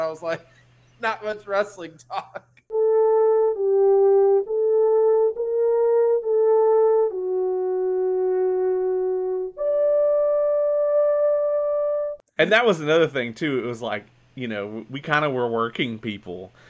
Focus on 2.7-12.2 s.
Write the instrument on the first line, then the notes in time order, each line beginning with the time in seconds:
horn
2.70 A4
3.55 G4
4.46 A4
5.36 A#4
6.23 A4
7.10 F#4
9.57 D5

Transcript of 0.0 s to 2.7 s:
I was like, not much wrestling talk